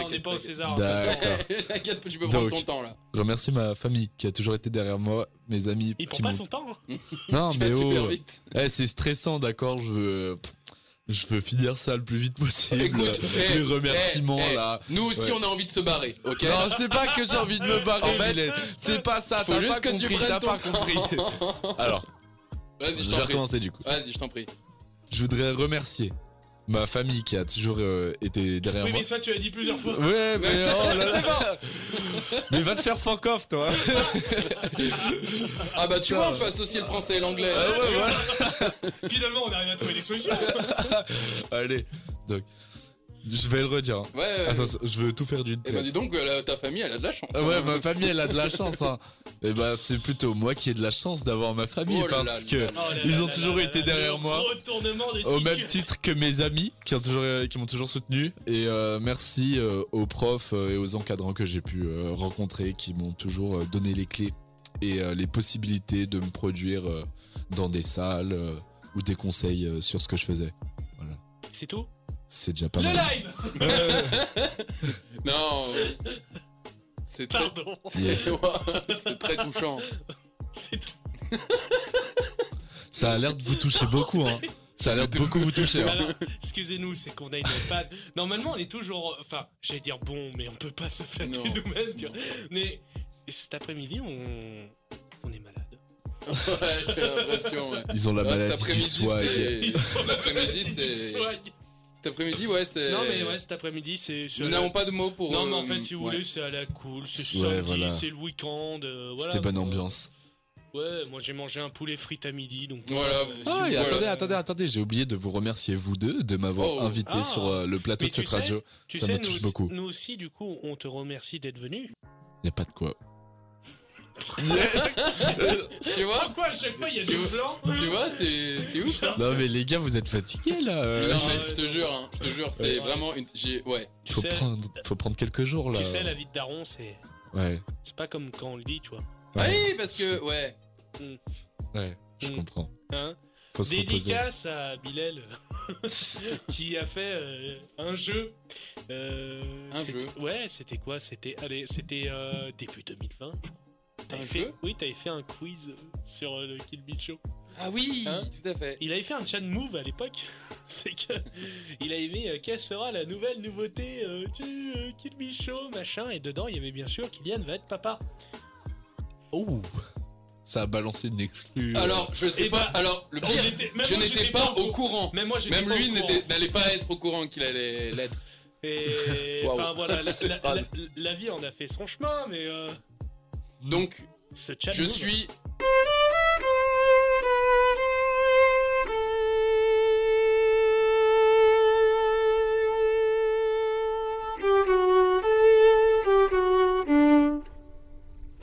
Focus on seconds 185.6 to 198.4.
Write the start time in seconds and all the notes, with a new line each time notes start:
185.60 C5
185.85 D5
186.12 E5
186.41 C5
187.22 B4
187.76 C5
188.87 A4
194.41 G4
194.67 F#4
195.22 A4
196.04 G4
196.31 F#4
196.85 D4